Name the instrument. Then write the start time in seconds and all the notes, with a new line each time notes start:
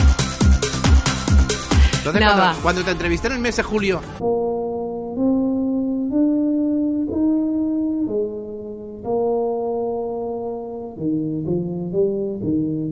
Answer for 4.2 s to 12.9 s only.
tuba
4.20 A#3
5.15 C4
6.10 D4
7.11 D#4
8.07 G#3
9.04 A#3
10.97 D#3
11.45 F3
11.92 G3
12.43 D#3